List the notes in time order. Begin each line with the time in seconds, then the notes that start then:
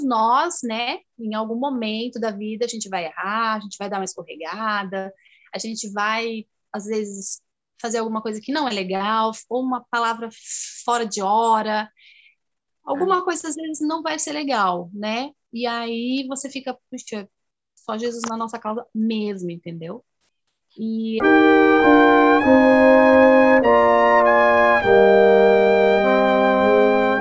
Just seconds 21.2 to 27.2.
21.20 D#4 G4 A#4 G5
21.81 D4 F4
22.40 C4 D#4 C5 G#5
23.61 A#3 F4 D5 A#5
24.25 G#5
24.81 G3 A#3 D#5 G5
26.01 C4
26.61 G#3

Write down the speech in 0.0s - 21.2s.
nós, né, em algum momento da vida, a gente vai errar, a gente vai dar uma escorregada, a gente vai, às vezes, fazer alguma coisa que não é legal, ou uma palavra fora de hora, alguma coisa às vezes não vai ser legal, né? E aí você fica, puxa, só Jesus na nossa causa mesmo, entendeu? E